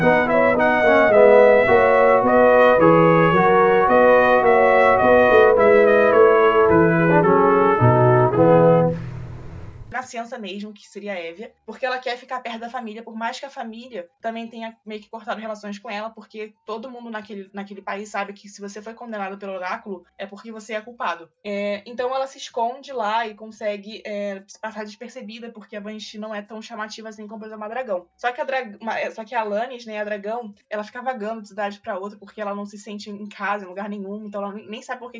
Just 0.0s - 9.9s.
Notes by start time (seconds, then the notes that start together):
0.00 B3 D#4 B4 F#5
0.26 E4 C#5 E5
0.53 D#4 D#5 F#5
0.82 A#3 C#4
1.09 G#3 B3 E5
1.67 A#3 F#4 C#5
2.22 B3 B4 D#5
2.78 E3 G#4 C#5
3.31 F#3 F#4 A#4
3.87 B3 B4 D#5
4.42 A#3 C#5 E5
4.98 B3 B4 D#5
5.30 A3
5.56 G#3 E4 E5
5.86 D#5
6.12 A3 C#5
6.40 A4
6.69 E3 B4
6.97 G#4
7.10 D4
7.22 F#3 C#4 A4
7.78 B2 D#4 F#4
8.31 E3 B3 E4 G#4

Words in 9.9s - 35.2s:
nascença mesmo, que seria Évia, porque ela quer ficar perto da família, por mais que a família também tenha meio que cortado relações com ela, porque todo mundo naquele, naquele país sabe que se você foi condenado pelo oráculo, é porque você é culpado. É, então ela se esconde lá e consegue é, passar despercebida, porque a Banshee não é tão chamativa assim como, a dragão. Só que a, drag só que a Alanis, né, a dragão, ela fica vagando de cidade para outra porque ela não se sente em casa, em lugar nenhum, então ela nem sabe por que,